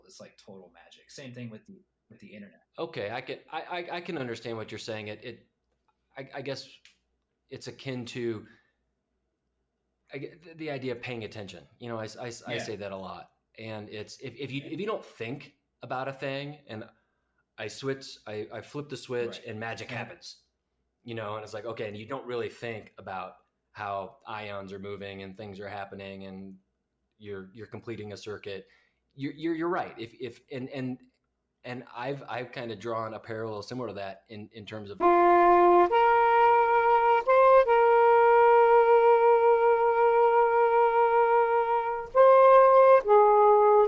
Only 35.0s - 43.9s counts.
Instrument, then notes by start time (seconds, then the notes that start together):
saxophone
35.00 F4
35.89 A#4
37.25 C5
37.65 A#4
42.14 C5
43.04 G#4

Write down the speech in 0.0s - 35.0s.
It's like total magic. Same thing with the with the internet. Okay, I can I, I, I can understand what you're saying. It it I, I guess it's akin to I the idea of paying attention. You know, I, I, I Yeah. say that a lot, and it's if, if you if you don't think about a thing, and I switch, I, I flip the switch, Right. and magic happens. You know, and it's like okay, and you don't really think about how ions are moving and things are happening, and you're you're completing a circuit. You're you're, you're right. If if and and and I've I've kind of drawn a parallel similar to that in in terms of